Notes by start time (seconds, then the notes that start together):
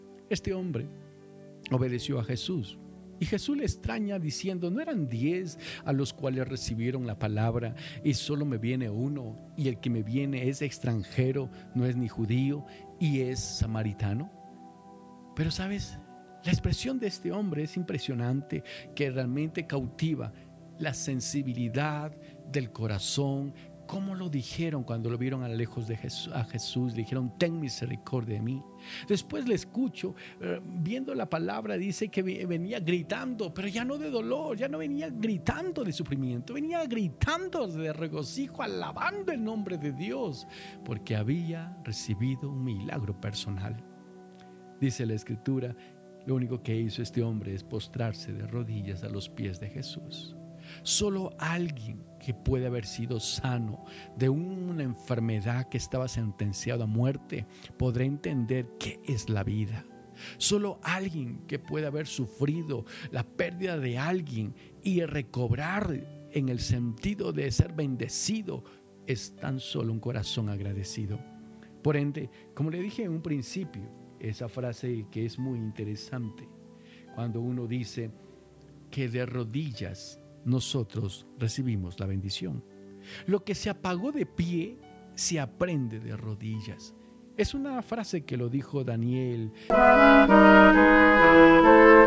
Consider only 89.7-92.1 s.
89.70 G#3 B3 B4 E5
89.96 C#4
90.27 G3 D#4 A#4 D#5
90.73 G#3 G#4 B4
91.18 E3 E4
91.62 A3 A4 C5